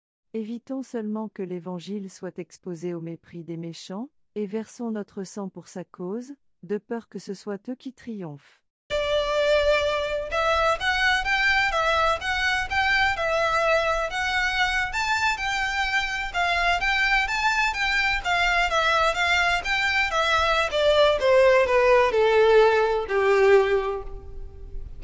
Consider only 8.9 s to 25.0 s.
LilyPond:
\new Staff \with { instrumentName = "violin" } { \time 4/4 \tempo 4 = 127 d''2. e''4 | fis''4 g''4 e''4 fis''4 | g''4 e''2 fis''4~ | fis''8. a''4 g''2 f''16~ |
f''8. g''4 a''4 g''4 f''16~ | f''8. e''4 f''4 g''4 e''16~ | e''4 d''4 c''4 b'4 | a'2 g'2 | }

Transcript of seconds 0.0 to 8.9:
Évitons seulement que l'Évangile soit exposé au mépris des méchants, et versons notre sang pour sa cause, de peur que ce soit eux qui triomphent.